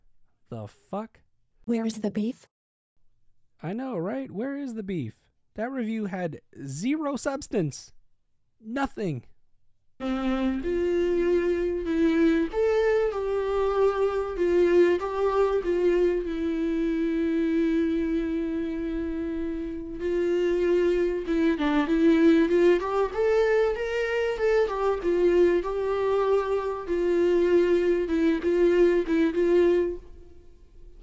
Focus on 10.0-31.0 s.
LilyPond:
\new Staff \with { instrumentName = "viola" } { \time 4/4 \tempo 4 = 96 c'4 f'2 e'4 | a'4 g'2 f'4 | g'4 f'4 e'2~ | e'1 |
f'2 e'8 d'8 e'4 | f'8 g'8 a'4 ais'4 a'8 g'8 | f'4 g'2 f'4~ | f'4 e'8 f'4 e'8 f'4 | }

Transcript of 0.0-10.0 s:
The fuck? Where's the beef? I know, right? Where is the beef? That review had zero substance. Nothing.